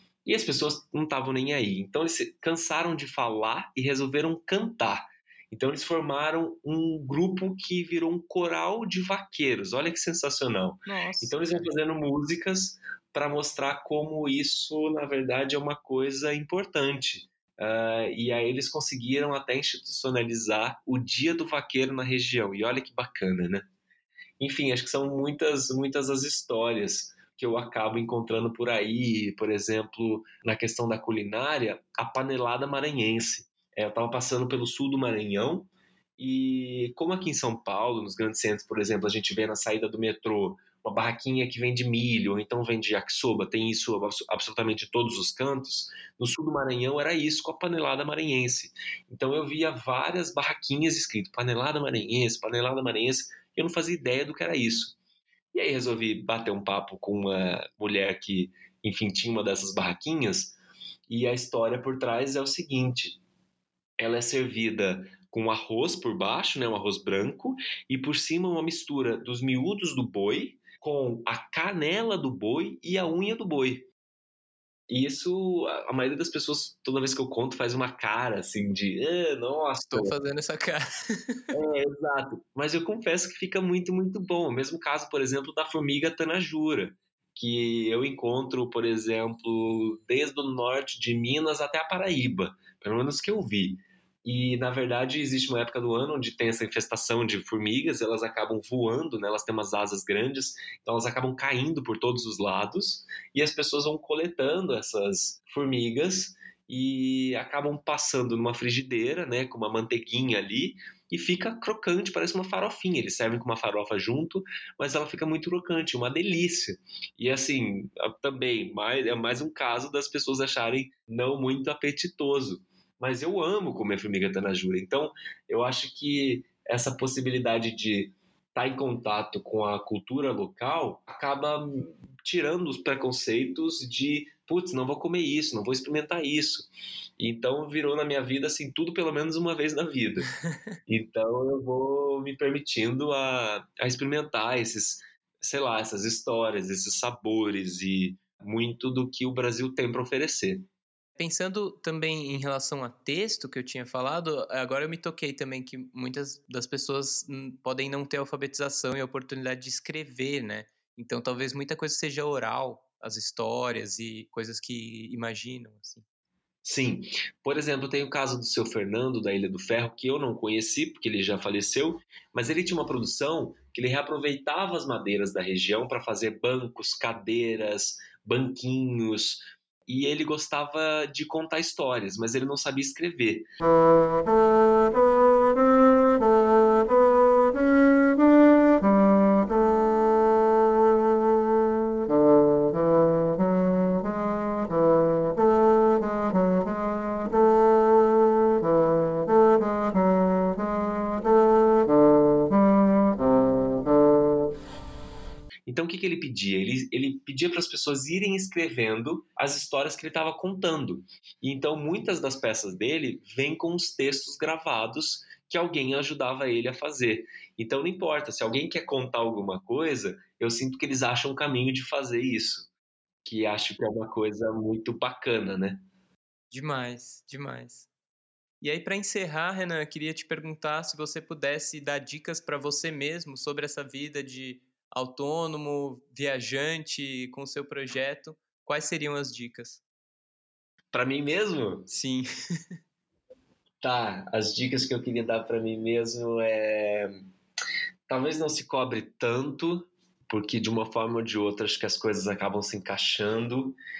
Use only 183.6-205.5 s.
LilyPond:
\new Staff \with { instrumentName = "bassoon" } { \time 4/4 \tempo 4 = 92 e4 a4 b4 c'4 | a4 b4 cis'4 d'4 | g4 a2.~ | a4 d4 e4 fis4 |
gis4 e4 a4 gis8 fis8 | gis4 a2 e4 | a8 gis8 fis4 gis4 a4 | d4 g4 c4 d4 | }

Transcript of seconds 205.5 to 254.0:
Então o que, que ele pedia? Ele, ele pedia para as pessoas irem escrevendo as histórias que ele estava contando. E então muitas das peças dele vêm com os textos gravados que alguém ajudava ele a fazer. Então não importa, se alguém quer contar alguma coisa, eu sinto que eles acham um caminho de fazer isso. Que acho que é uma coisa muito bacana, né? Demais, demais. E aí, para encerrar, Renan, eu queria te perguntar se você pudesse dar dicas para você mesmo sobre essa vida de autônomo, viajante com o seu projeto. Quais seriam as dicas? Para mim mesmo? Sim. tá, as dicas que eu queria dar para mim mesmo é talvez não se cobre tanto, porque de uma forma ou de outra acho que as coisas acabam se encaixando